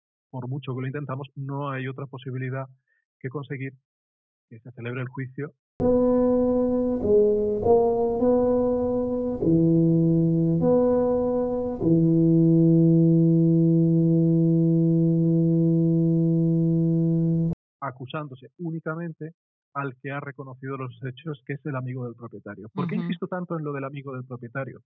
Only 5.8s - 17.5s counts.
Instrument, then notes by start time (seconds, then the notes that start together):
tuba
5.80 B3
7.02 G#3
7.64 A#3
8.19 B3
9.42 E3
10.60 B3
11.82 E3